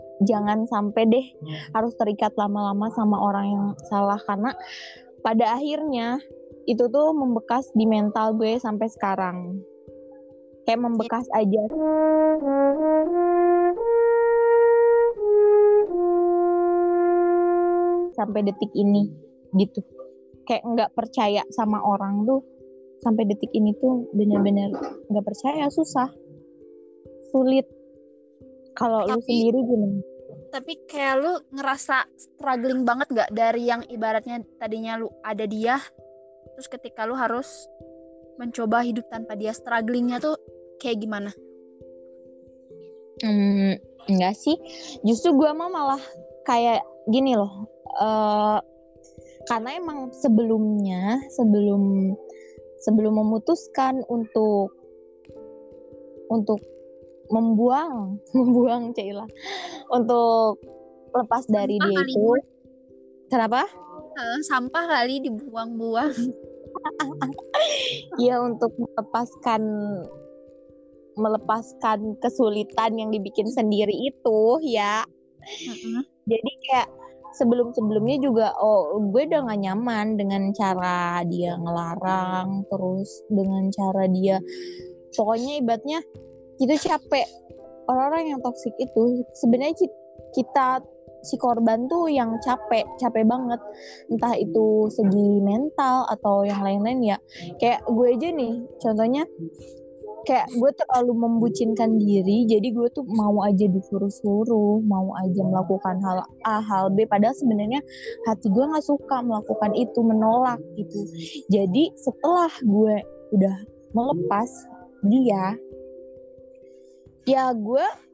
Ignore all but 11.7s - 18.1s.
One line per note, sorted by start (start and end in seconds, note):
11.70 12.39 D#4
12.39 12.74 C#4
12.74 13.05 D#4
13.05 13.75 F4
13.76 15.16 A#4
15.16 15.86 G#4
15.89 18.12 F4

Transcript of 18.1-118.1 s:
sampai detik ini gitu kayak nggak percaya sama orang tuh sampai detik ini tuh bener-bener nggak percaya susah sulit kalau lu sendiri gimana tapi kayak lu ngerasa struggling banget nggak dari yang ibaratnya tadinya lu ada dia terus ketika lu harus mencoba hidup tanpa dia strugglingnya tuh kayak gimana Hmm, enggak sih. Justru gue mah malah kayak gini loh. Uh, karena emang sebelumnya, sebelum sebelum memutuskan untuk untuk membuang, membuang Cila, untuk lepas dari sampah dia itu. Kenapa? Uh, sampah kali dibuang-buang. ya untuk melepaskan melepaskan kesulitan yang dibikin sendiri itu ya mm-hmm. jadi kayak sebelum-sebelumnya juga oh gue udah gak nyaman dengan cara dia ngelarang terus dengan cara dia pokoknya ibatnya kita capek. Orang-orang yang toksik itu sebenarnya kita si korban tuh yang capek capek banget. Entah itu segi mental atau yang lain-lain ya. Kayak gue aja nih contohnya kayak gue terlalu membucinkan diri jadi gue tuh mau aja disuruh-suruh mau aja melakukan hal A hal B padahal sebenarnya hati gue nggak suka melakukan itu menolak gitu. Jadi setelah gue udah melepas dia ya gue